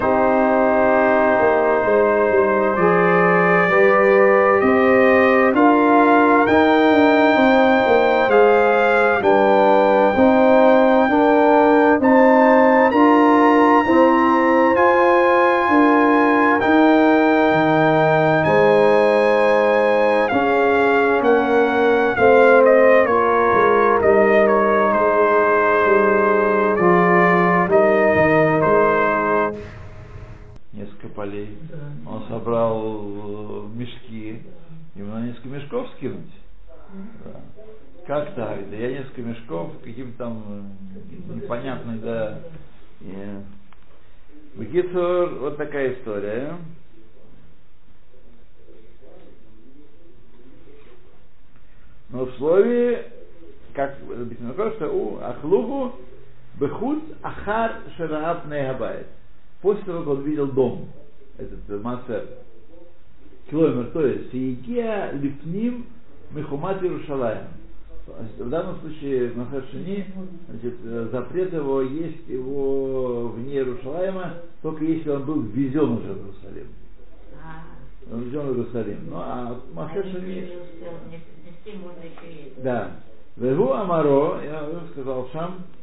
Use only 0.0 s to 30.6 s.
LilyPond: <<
  \new Staff \with { instrumentName = "trumpet" } { \time 4/4 \tempo 4 = 65 c''2. d''4~ | d''4 dis''4 f''4 g''4~ | g''4 f''4 g''2~ | g''4 a''4 ais''2 |
gis''2 g''2 | gis''2 f''4 fis''4 | f''8 dis''8 cis''4 dis''8 cis''8 c''4~ | c''4 d''4 dis''4 c''4 | }
  \new Staff \with { instrumentName = "horn" } { \time 4/4 g'2 c''2 | b'4 c''4 ais'2 | c''2 b'4 c''4 | ais'4 c''4 ais'4 c''4~ |
c''4 ais'2. | c''2 gis'4 ais'4 | c''4 ais'2 gis'4~ | gis'2 ais'4. gis'8 | }
  \new Staff \with { instrumentName = "trombone" } { \time 4/4 dis'2. gis'4 | g'2 f'4 dis'4~ | dis'4 gis'4 d'4 dis'4 | d'4 dis'4 f'4 c'4 |
f'2 dis'2~ | dis'2 cis'2 | c'4 f'4 dis'2~ | dis'4 f'4 dis'2 | }
  \new Staff \with { instrumentName = "tuba" } { \time 4/4 c'4. ais8 gis8 g8 f4 | g4 c'4 d'4 dis'8 d'8 | c'8 ais8 gis4 g4 c'4 | d'4 c'4 d'4 e'4 |
f'4 d'4 dis'4 dis4 | gis2 cis'4 ais4 | a4 ais8 gis8 g4 gis4 | g4 f4 g8 dis8 gis4 | }
>>